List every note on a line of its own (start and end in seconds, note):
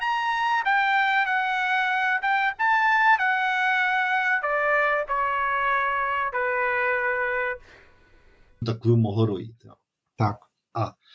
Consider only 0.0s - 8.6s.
0.00 0.63 A#5
0.65 1.25 G5
1.25 2.20 F#5
2.22 2.53 G5
2.58 3.18 A5
3.18 4.42 F#5
4.42 5.05 D5
5.08 6.32 C#5
6.32 7.58 B4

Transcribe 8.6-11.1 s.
takovému mohlo dojít. Jo. Tak. A